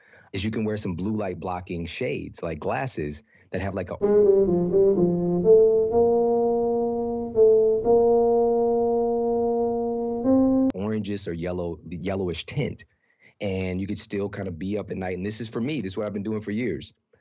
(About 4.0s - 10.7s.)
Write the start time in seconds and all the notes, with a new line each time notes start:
4.01 G#3
4.24 G3
4.47 F3
4.71 G3
4.96 F3
5.43 A3
5.90 A#3
7.34 A3
7.84 A#3
10.24 C4